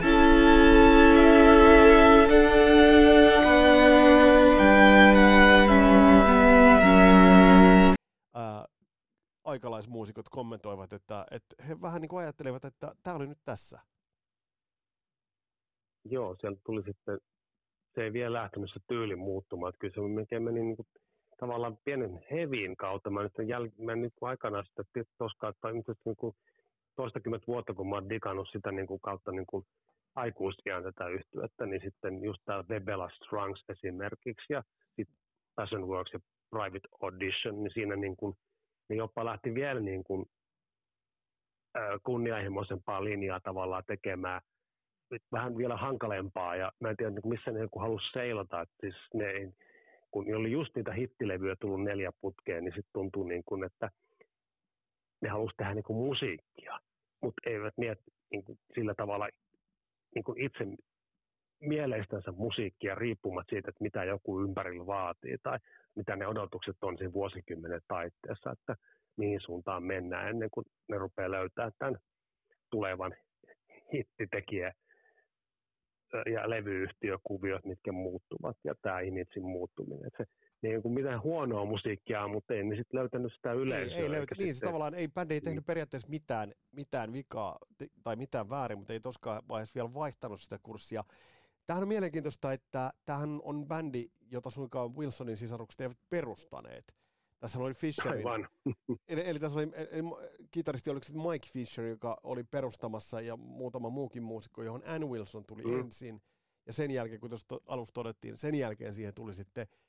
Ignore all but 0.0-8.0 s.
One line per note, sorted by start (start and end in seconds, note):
0.00 2.28 C#4
0.00 2.27 E4
0.00 3.42 A4
0.00 1.13 A5
1.15 2.28 E5
2.27 5.67 D4
2.27 3.42 D4
2.27 4.56 F#5
3.43 4.57 B3
3.43 6.79 B4
4.58 6.81 G3
4.58 5.14 G5
5.14 5.67 F#5
5.67 6.24 C#4
5.67 7.94 E5
6.26 6.83 B3
6.79 7.94 F#3
6.79 7.96 C#4
6.79 7.93 A#4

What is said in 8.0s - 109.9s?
äh, aikalaismuusikot kommentoivat, että, että he vähän niin kuin ajattelevat, että tämä oli nyt tässä. Joo, sieltä tuli sitten, se ei vielä lähtenyt se tyyli muuttumaan, että kyllä se melkein meni niin kuin, tavallaan pienen hevin kautta. Mä nyt, jäl- mä nyt aikanaan sitä toskaan, tai niin kuin toistakymmentä vuotta, kun mä oon digannut sitä niin kuin kautta niin kuin aikuisiän tätä yhtyettä, niin sitten just tämä Webela Strungs esimerkiksi ja sitten Passion Works ja Private Audition, niin siinä niin kuin, niin jopa lähti vielä niin kuin, kunnianhimoisempaa linjaa tavallaan tekemään vähän vielä hankalempaa. Ja mä en tiedä missä ne halusi seilata, että siis ne kun oli just niitä hittilevyjä tullut neljä putkeen, niin sitten tuntuu niin kuin, että ne halusi tehdä niin kuin musiikkia, mutta eivät mietti niin kuin sillä tavalla niin kuin itse mieleistänsä musiikkia riippumatta siitä, että mitä joku ympärillä vaatii tai mitä ne odotukset on siinä vuosikymmenen taitteessa, että mihin suuntaan mennään ennen kuin ne rupeaa löytämään tämän tulevan hittitekijä ja levyyhtiökuviot, mitkä muuttuvat ja tämä imitsin muuttuminen. Että se niin kuin mitään huonoa musiikkia, mutta ei ne sitten löytänyt sitä yleisöä. Ei, ei löytä, niin, sitten... tavallaan ei, bändi ei tehnyt niin. periaatteessa mitään, mitään vikaa tai mitään väärin, mutta ei tosiaan vaiheessa vielä vaihtanut sitä kurssia. Tämähän on mielenkiintoista, että tämähän on bändi, jota suinkaan Wilsonin sisarukset eivät perustaneet. Tässä oli Fisher. Eli, eli tässä oli eli, kitaristi, oliko se Mike Fisher, joka oli perustamassa ja muutama muukin muusikko, johon Ann Wilson tuli mm. ensin. Ja sen jälkeen, kun tuossa alussa todettiin, sen jälkeen siihen tuli sitten